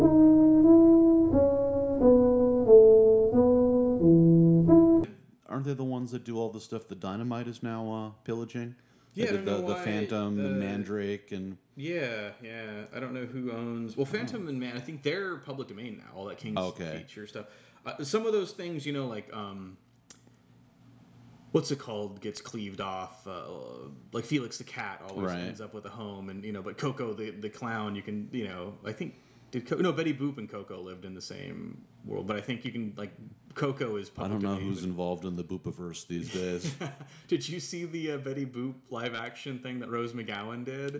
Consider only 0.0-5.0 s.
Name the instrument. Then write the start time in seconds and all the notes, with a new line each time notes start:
tuba
0.00 D#4
0.63 E4
1.32 C#4
2.01 B3
2.66 A3
3.32 B3
4.00 E3
4.67 E4